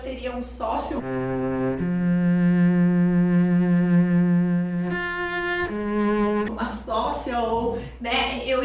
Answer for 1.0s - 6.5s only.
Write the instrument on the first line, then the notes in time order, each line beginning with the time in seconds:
cello
1.00 C3
1.79 F3
4.90 F4
5.69 G#3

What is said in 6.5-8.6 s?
uma sócia, ou né, eu